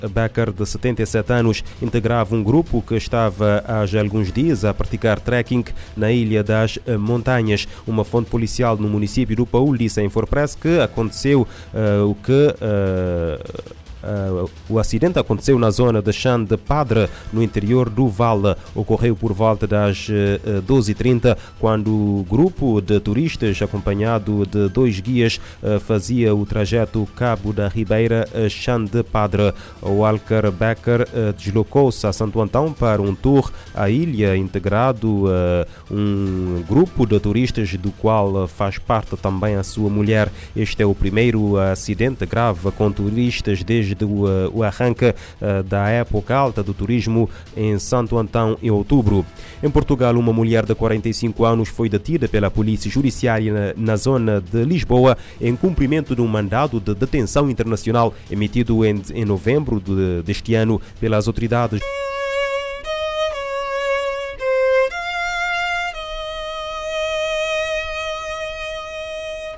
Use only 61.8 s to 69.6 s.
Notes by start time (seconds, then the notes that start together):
61.80 C#5
62.83 D#5
63.33 C#5
64.39 C5
64.90 F5
65.93 D#5